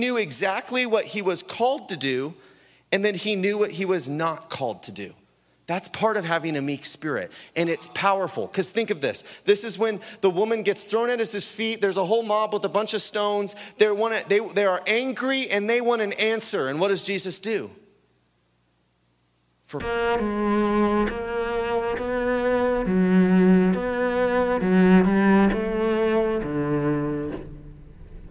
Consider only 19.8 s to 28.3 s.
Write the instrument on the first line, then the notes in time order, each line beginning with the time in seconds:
cello
19.80 A#3
20.19 G#3
21.08 A#3
21.97 B3
22.85 F#3
23.74 B3
24.60 F#3
25.05 G3
25.53 A3
26.42 D3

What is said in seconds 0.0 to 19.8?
knew exactly what he was called to do, and then he knew what he was not called to do. That's part of having a meek spirit. And it's powerful. Because think of this this is when the woman gets thrown at his feet. There's a whole mob with a bunch of stones. They're wanna, they, they are angry and they want an answer. And what does Jesus do? For